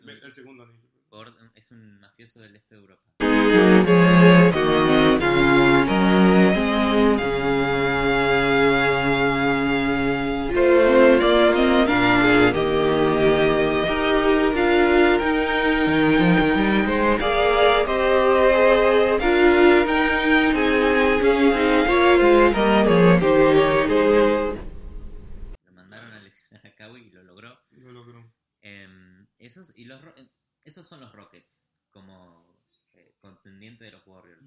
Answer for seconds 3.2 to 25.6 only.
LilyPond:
<<
  \new Staff \with { instrumentName = "violin" } { \time 4/4 \tempo 4 = 90 gis'4 cis''4 dis''4 f''4 | dis''2 f''2~ | f''2. c''4 | d''8 dis''8 f''4 dis''2~ |
dis''4 f''4 g''2~ | g''4 f''4 dis''2 | f''4 g''4 gis''4 f''4~ | f''4 dis''8 cis''8 c''8 cis''8 c''4 | }
  \new Staff \with { instrumentName = "violin" } { \time 4/4 dis'4 gis'4 fis'4 f'4 | ais'4 gis'2.~ | gis'2. f'4~ | f'4 ais'8 gis'8 g'2 |
ais'1~ | ais'8 c''8 d''4 c''2 | ais'2 gis'2 | cis''8 c''8 ais'8 gis'8 g'4 gis'4 | }
  \new Staff \with { instrumentName = "viola" } { \time 4/4 b8 ais8 gis4 ais8 c'8 cis'4~ | cis'4 c'4 cis'2~ | cis'2. f'8 c'8 | ais8 c'8 d'4 ais2 |
g'4 f'4 dis'2~ | dis'4 gis'4 g'4 gis'4 | f'4 dis'2 cis'8 dis'8 | f'4 ais4 dis'2 | }
  \new Staff \with { instrumentName = "cello" } { \time 4/4 gis8 fis8 f4 dis4 cis4 | fis4 gis4 cis2~ | cis2. a4 | ais4 ais,4 dis2 |
dis'4 d'4 dis'4 dis8 f16 dis16 | g8 gis8 ais4 c'2 | d'4 dis'4 c'4 cis'8 c'8 | ais8 gis8 g8 f8 dis4 gis4 | }
>>